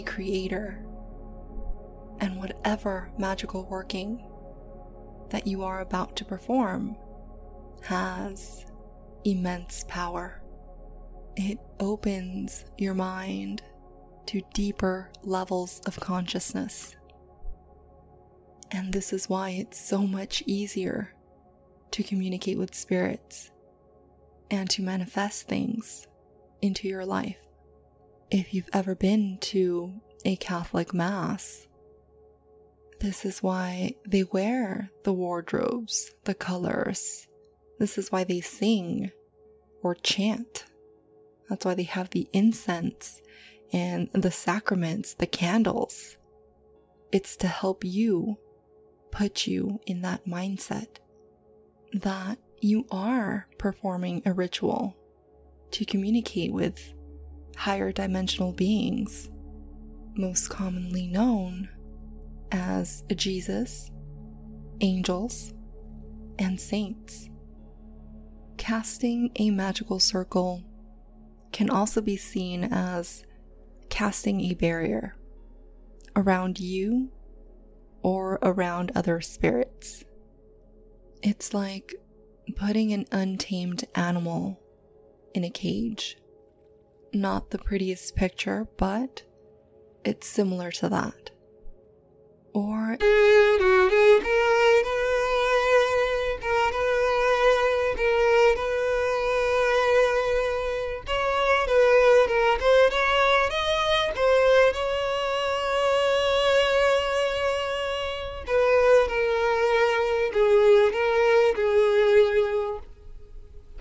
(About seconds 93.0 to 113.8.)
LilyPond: \new Staff \with { instrumentName = "violin" } { \time 4/4 \tempo 4 = 97 gis'4 fis'8 gis'8 ais'4 b'4~ | b'4. ais'8 b'2 | ais'4 b'2.~ | b'4 cis''4 b'4 ais'8 c''8 |
cis''4 dis''4 c''4 cis''4~ | cis''1~ | cis''4 b'4 ais'2 | gis'4 ais'4 gis'2 | }